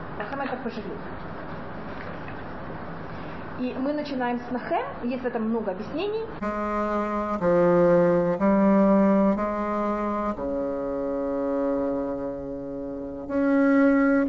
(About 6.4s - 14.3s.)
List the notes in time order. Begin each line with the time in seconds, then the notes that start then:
6.40 G#3
7.40 F3
8.39 G3
9.36 G#3
10.35 C#3
13.27 C#4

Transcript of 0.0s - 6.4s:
Рахем это пожалеть. И мы начинаем с Нахем, есть в этом много объяснений.